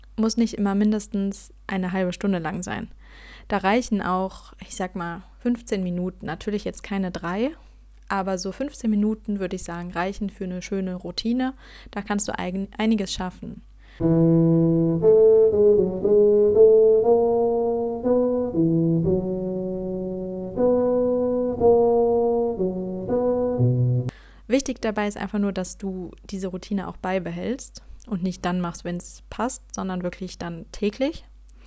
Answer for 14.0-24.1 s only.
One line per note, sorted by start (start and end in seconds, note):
14.00 15.00 E3
15.01 15.51 A3
15.51 15.76 G#3
15.76 16.02 F#3
16.03 16.53 G#3
16.54 17.03 A3
17.03 18.03 A#3
18.03 18.53 B3
18.53 19.04 E3
19.04 20.55 F#3
20.57 21.57 B3
21.60 22.57 A#3
22.57 23.08 F#3
23.08 23.58 B3
23.58 24.08 B2